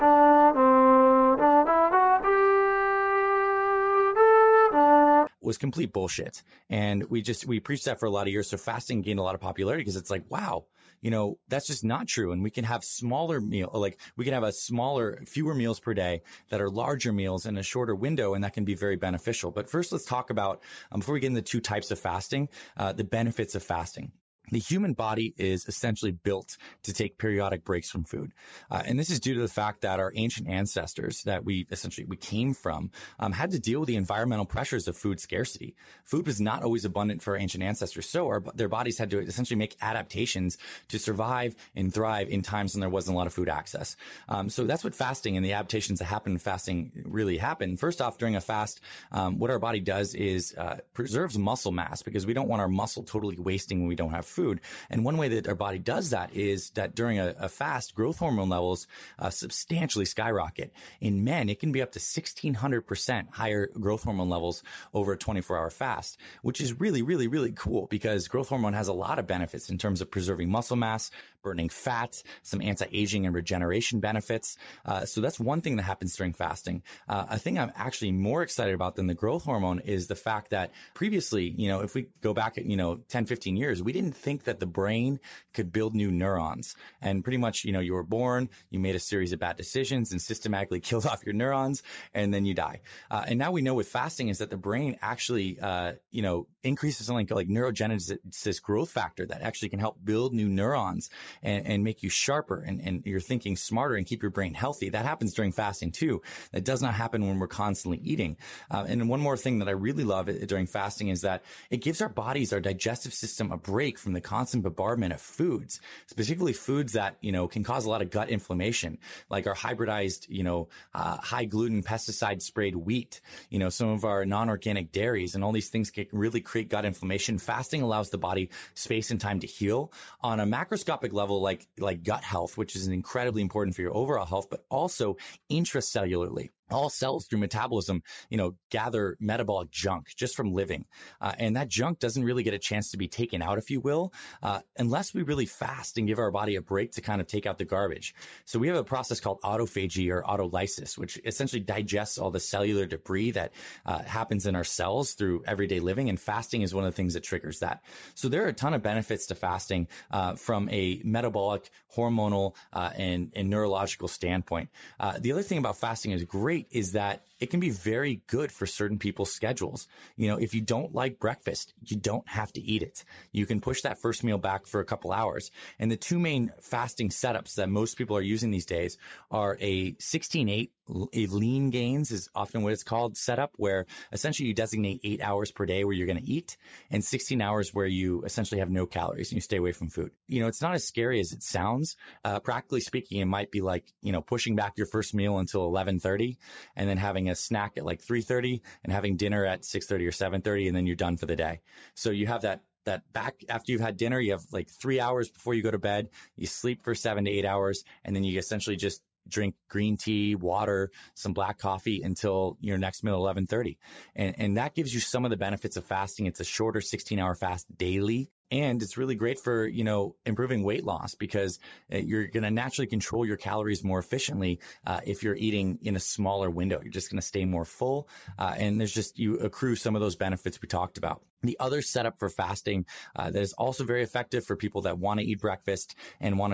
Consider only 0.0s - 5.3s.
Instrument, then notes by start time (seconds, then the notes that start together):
trombone
0.00 D4
0.54 C4
1.38 D4
1.66 E4
1.92 F#4
2.23 G4
4.15 A4
4.71 D4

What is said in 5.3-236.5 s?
was complete bullshit. And we just, we preached that for a lot of years. So fasting gained a lot of popularity because it's like, wow, you know, that's just not true. And we can have smaller meal, like we can have a smaller, fewer meals per day that are larger meals in a shorter window. And that can be very beneficial. But first, let's talk about, um, before we get into two types of fasting, uh, the benefits of fasting. The human body is essentially built to take periodic breaks from food. Uh, and this is due to the fact that our ancient ancestors that we essentially, we came from, um, had to deal with the environmental pressures of food scarcity. Food was not always abundant for our ancient ancestors. So our, their bodies had to essentially make adaptations to survive and thrive in times when there wasn't a lot of food access. Um, so that's what fasting and the adaptations that happen in fasting really happen. First off, during a fast, um, what our body does is, uh, preserves muscle mass because we don't want our muscle totally wasting when we don't have food. And one way that our body does that is that during a, a fast, growth hormone levels uh, substantially skyrocket. In men, it can be up to 1600% higher growth hormone levels over a 24 hour fast, which is really, really, really cool because growth hormone has a lot of benefits in terms of preserving muscle mass, burning fat, some anti-aging and regeneration benefits. Uh, so that's one thing that happens during fasting. Uh, a thing I'm actually more excited about than the growth hormone is the fact that previously, you know, if we go back, you know, 10, 15 years, we didn't think that the brain could build new neurons. And pretty much, you know, you were born, you made a series of bad decisions and systematically killed off your neurons, and then you die. Uh, and now we know with fasting is that the brain actually, uh, you know, increases something like neurogenesis growth factor that actually can help build new neurons and, and make you sharper and, and you're thinking smarter and keep your brain healthy. That happens during fasting too. That does not happen when we're constantly eating. Uh, and one more thing that I really love during fasting is that it gives our bodies, our digestive system a break from the constant bombardment of foods, particularly foods that, you know, can cause a lot of gut inflammation, like our hybridized, you know, uh, high gluten pesticide sprayed wheat, you know, some of our non-organic dairies and all these things can really create gut inflammation. Fasting allows the body space and time to heal on a macroscopic level, like, like gut health, which is incredibly important for your overall health, but also intracellularly all cells through metabolism, you know, gather metabolic junk just from living. Uh, and that junk doesn't really get a chance to be taken out, if you will, uh, unless we really fast and give our body a break to kind of take out the garbage. So we have a process called autophagy or autolysis, which essentially digests all the cellular debris that uh, happens in our cells through everyday living. And fasting is one of the things that triggers that. So there are a ton of benefits to fasting uh, from a metabolic, hormonal, uh, and, and neurological standpoint. Uh, the other thing about fasting is great great is that it can be very good for certain people's schedules. You know, if you don't like breakfast, you don't have to eat it. You can push that first meal back for a couple hours. And the two main fasting setups that most people are using these days are a 16-8 a Leangains is often what it's called setup where essentially you designate eight hours per day where you're going to eat and 16 hours where you essentially have no calories and you stay away from food. You know, it's not as scary as it sounds. Uh, practically speaking, it might be like, you know, pushing back your first meal until 1130 and then having a snack at like 3.30 and having dinner at 6.30 or 7.30 and then you're done for the day. So you have that that back after you've had dinner, you have like three hours before you go to bed. You sleep for seven to eight hours and then you essentially just drink green tea, water, some black coffee until your next meal, 1130. And, and that gives you some of the benefits of fasting. It's a shorter 16 hour fast daily. And it's really great for, you know, improving weight loss because uh, you're going to naturally control your calories more efficiently uh, if you're eating in a smaller window. You're just going to stay more full. Uh, and there's just, you accrue some of those benefits we talked about. The other setup for fasting uh, that is also very effective for people that want to eat breakfast and want